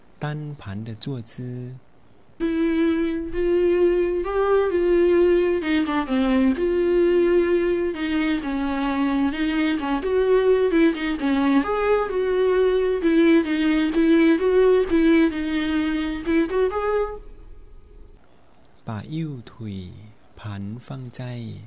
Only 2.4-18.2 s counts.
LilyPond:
\new Staff \with { instrumentName = "viola" } { \time 4/4 \tempo 4 = 130 e'2 f'2 | g'4 f'2 dis'8 d'8 | c'4 f'2. | dis'4 cis'2 dis'4 |
cis'8 fis'4. e'8 dis'8 cis'4 | gis'4 fis'2 e'4 | dis'4 e'4 fis'4 e'4 | dis'2 e'8 fis'8 gis'4 | }